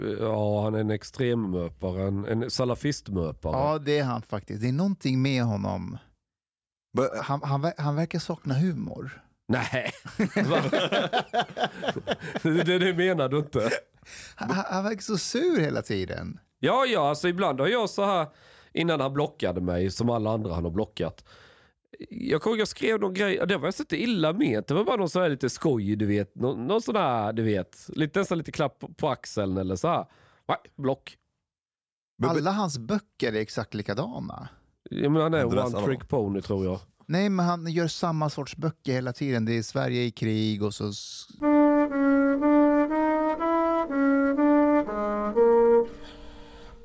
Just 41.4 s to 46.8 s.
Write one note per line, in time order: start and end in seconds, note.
41.40 41.88 D4
41.88 42.37 C#4
42.39 42.88 D4
42.88 43.37 D#4
43.38 43.87 E4
43.88 44.35 C#4
44.35 44.84 D4
44.85 45.34 G#3
45.34 45.83 A#3